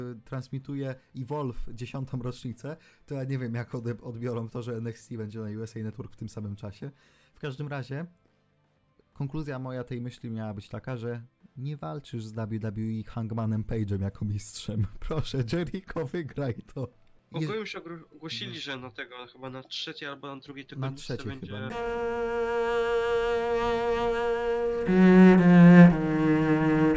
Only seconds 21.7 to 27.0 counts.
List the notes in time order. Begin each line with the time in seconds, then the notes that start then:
21.70 A#3
24.87 F#3
25.38 F3
25.91 D#3